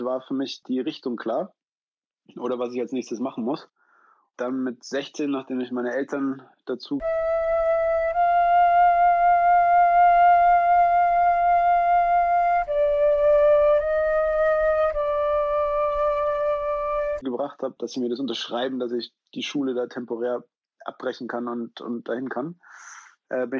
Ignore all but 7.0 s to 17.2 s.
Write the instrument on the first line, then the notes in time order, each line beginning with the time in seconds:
flute
7.00 E5
8.13 F5
12.66 D5
13.79 D#5
14.93 D5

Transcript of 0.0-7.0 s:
war für mich die Richtung klar. Oder was ich als nächstes machen muss. Dann mit 16, nachdem ich meine Eltern dazu